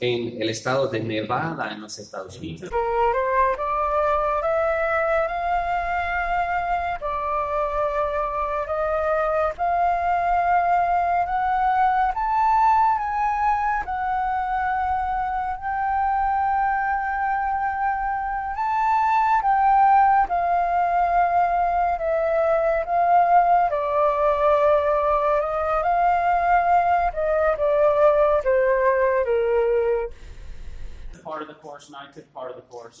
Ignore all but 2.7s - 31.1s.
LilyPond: \new Staff \with { instrumentName = "flute" } { \time 4/4 \tempo 4 = 70 ais'8 c''8 d''4 e''4 f''4~ | f''4 d''2 dis''4 | f''2 fis''4 a''4 | gis''4 fis''2 g''4~ |
g''2~ g''8 a''4 g''8~ | g''8 f''2 e''4 f''8~ | f''8 d''2 dis''8 f''4~ | f''8 dis''8 d''4 c''4 ais'4 | }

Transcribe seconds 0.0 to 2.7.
en el estado de Nevada en los Estados Unidos.